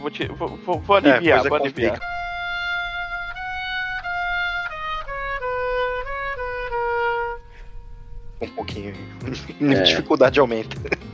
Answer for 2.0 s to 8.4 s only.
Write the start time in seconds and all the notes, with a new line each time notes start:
2.00 F5
3.35 F#5
4.02 F5
4.69 D#5
5.06 C#5
5.40 B4
6.04 C#5
6.36 B4
6.70 A#4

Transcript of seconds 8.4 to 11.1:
um pouquinho. A é. dificuldade aumenta.